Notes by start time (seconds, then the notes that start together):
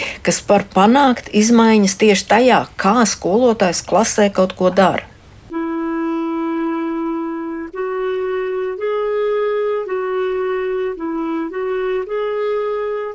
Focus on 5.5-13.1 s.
5.50 E4
7.73 F#4
8.77 G#4
9.86 F#4
10.96 E4
11.50 F#4
12.06 G#4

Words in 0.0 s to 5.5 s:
kas var panākt izmaiņas tieši tajā, kā skolotājs klasē kaut ko dara.